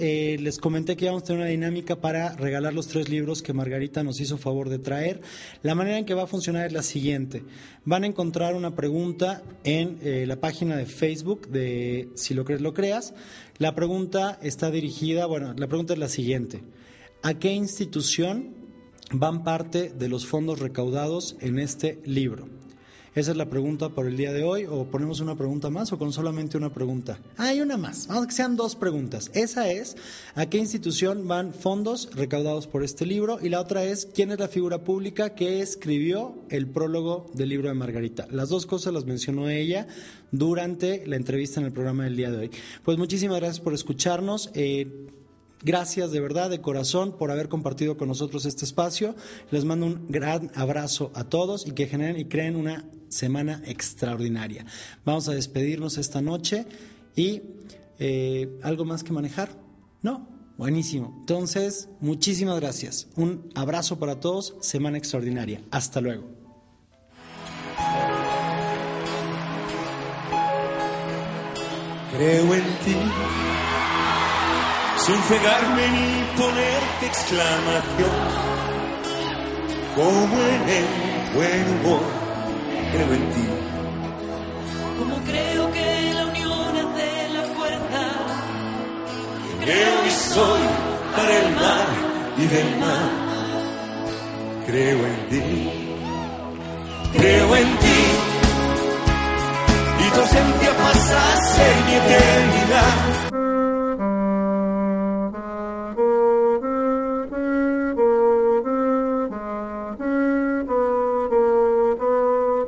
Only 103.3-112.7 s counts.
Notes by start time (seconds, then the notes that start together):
103.30 C4
103.98 G3
105.31 G#3
105.95 A#3
106.60 C4
107.30 C#4
107.95 A#3
108.62 C4
109.29 G#3
109.98 C#4
110.67 B3
111.29 A#3
111.98 B3